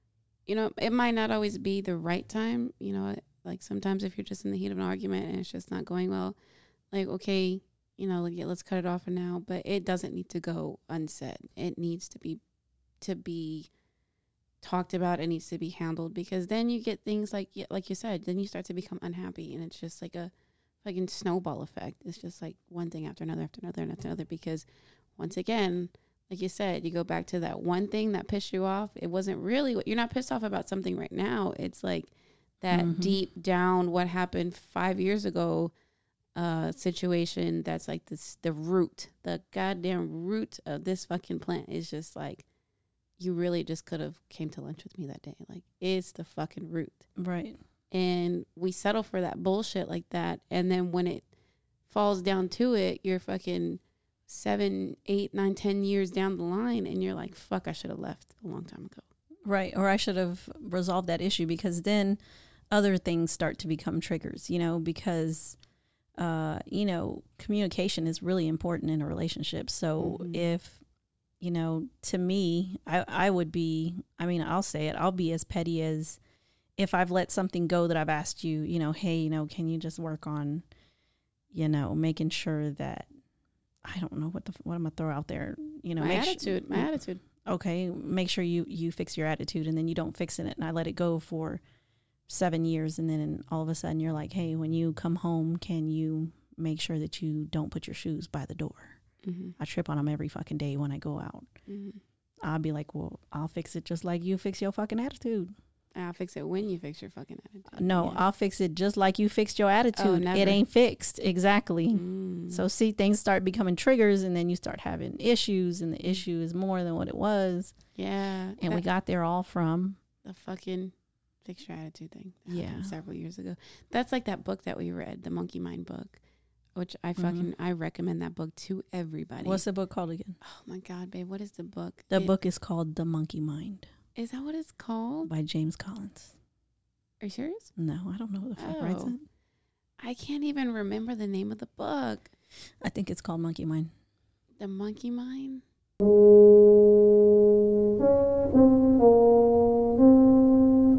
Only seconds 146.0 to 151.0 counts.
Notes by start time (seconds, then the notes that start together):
146.00 G#3
147.99 C#4
148.53 C4
148.99 A#3
149.97 C4